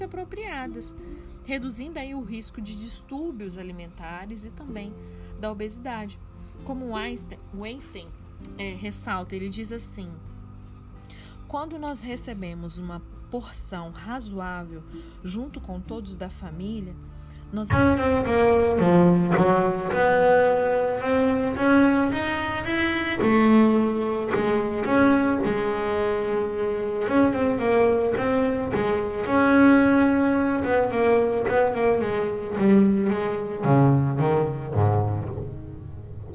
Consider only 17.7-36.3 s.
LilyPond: \new Staff \with { instrumentName = "double bass" } { \time 4/4 \tempo 4 = 109 cis'8 c'8 ais4 f4 fis4 | b2 c'4 cis'4 | dis'4 e'4 a2 | gis4 cis'4 gis2~ |
gis4 cis'8 c'8 ais4 c'4 | gis4 cis'2~ cis'8 b8 | ais4 b8 ais8 gis4 g4 | gis4 cis4 dis4 gis,4 | }